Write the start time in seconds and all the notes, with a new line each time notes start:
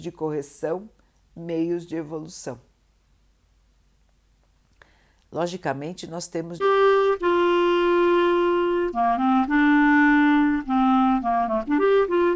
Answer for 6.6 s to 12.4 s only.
6.60 G4
7.20 F4
8.93 A#3
9.17 C4
9.47 D4
10.65 C4
11.21 A#3
11.47 A3
11.67 D4
11.78 G4
12.08 F4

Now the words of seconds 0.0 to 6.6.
de correção, meios de evolução. Logicamente, nós temos